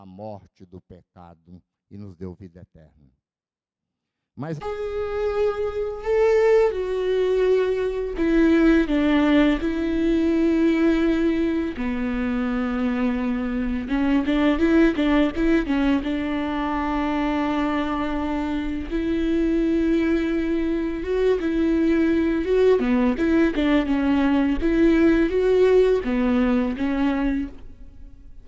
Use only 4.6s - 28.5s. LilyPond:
\new Staff \with { instrumentName = "viola" } { \time 4/4 \tempo 4 = 84 gis'2 a'4 fis'4~ | fis'4 e'4 d'4 e'4~ | e'2 b2~ | b4 cis'8 d'8 e'8 d'8 e'8 cis'8 |
d'1 | e'2. fis'8 e'8~ | e'4 fis'8 b8 e'8 d'8 cis'4 | e'4 fis'4 b4 cis'4 | }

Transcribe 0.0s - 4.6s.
morte do pecado e nos deu vida eterna. Mas